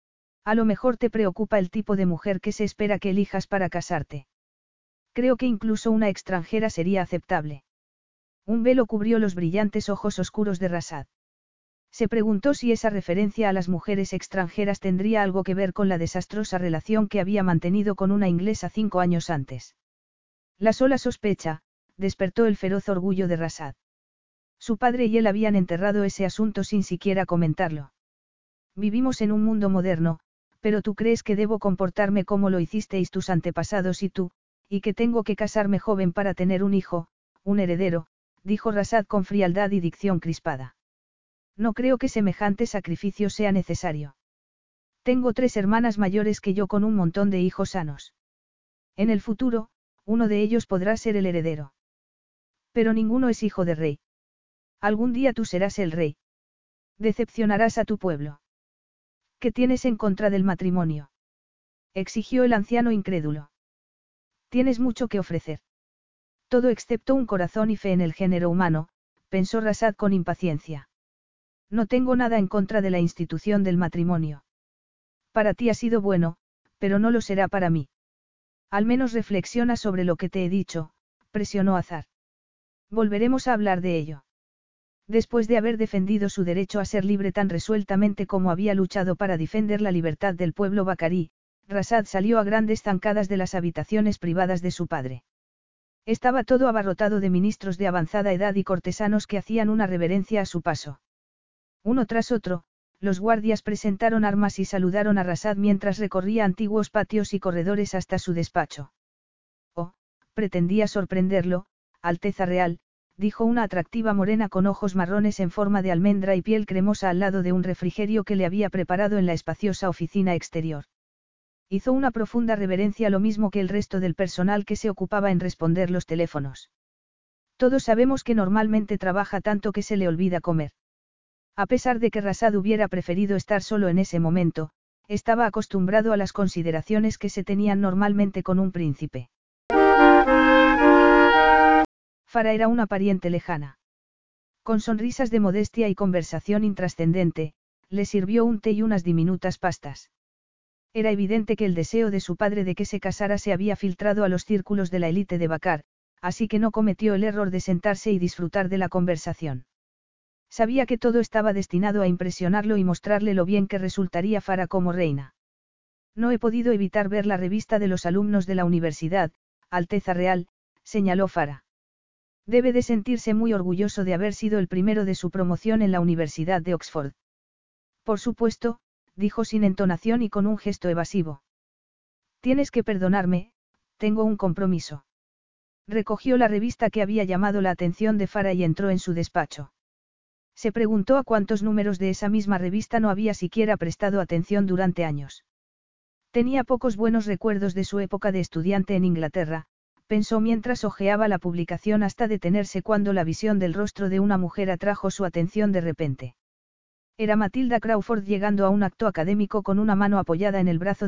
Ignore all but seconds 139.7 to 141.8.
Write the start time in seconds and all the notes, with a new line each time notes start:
139.70 D#4 G4 A#4 G5
139.96 D4 F4
140.24 C4 D#4 C5 G#5
140.76 D4 F4 A#4
141.31 D#4 G5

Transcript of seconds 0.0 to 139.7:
A lo mejor te preocupa el tipo de mujer que se espera que elijas para casarte. Creo que incluso una extranjera sería aceptable. Un velo cubrió los brillantes ojos oscuros de Rasad. Se preguntó si esa referencia a las mujeres extranjeras tendría algo que ver con la desastrosa relación que había mantenido con una inglesa cinco años antes. La sola sospecha, despertó el feroz orgullo de Rasad. Su padre y él habían enterrado ese asunto sin siquiera comentarlo. Vivimos en un mundo moderno, pero tú crees que debo comportarme como lo hicisteis tus antepasados y tú, y que tengo que casarme joven para tener un hijo, un heredero, dijo Rasad con frialdad y dicción crispada. No creo que semejante sacrificio sea necesario. Tengo tres hermanas mayores que yo con un montón de hijos sanos. En el futuro, uno de ellos podrá ser el heredero. Pero ninguno es hijo de rey. Algún día tú serás el rey. Decepcionarás a tu pueblo. ¿Qué tienes en contra del matrimonio? exigió el anciano incrédulo. Tienes mucho que ofrecer. Todo excepto un corazón y fe en el género humano, pensó Rasad con impaciencia. No tengo nada en contra de la institución del matrimonio. Para ti ha sido bueno, pero no lo será para mí. Al menos reflexiona sobre lo que te he dicho, presionó Azar. Volveremos a hablar de ello. Después de haber defendido su derecho a ser libre tan resueltamente como había luchado para defender la libertad del pueblo bacarí, Rasad salió a grandes zancadas de las habitaciones privadas de su padre. Estaba todo abarrotado de ministros de avanzada edad y cortesanos que hacían una reverencia a su paso. Uno tras otro, los guardias presentaron armas y saludaron a Rasad mientras recorría antiguos patios y corredores hasta su despacho. Oh, pretendía sorprenderlo, Alteza Real, dijo una atractiva morena con ojos marrones en forma de almendra y piel cremosa al lado de un refrigerio que le había preparado en la espaciosa oficina exterior. Hizo una profunda reverencia lo mismo que el resto del personal que se ocupaba en responder los teléfonos. Todos sabemos que normalmente trabaja tanto que se le olvida comer. A pesar de que Rasad hubiera preferido estar solo en ese momento, estaba acostumbrado a las consideraciones que se tenían normalmente con un príncipe.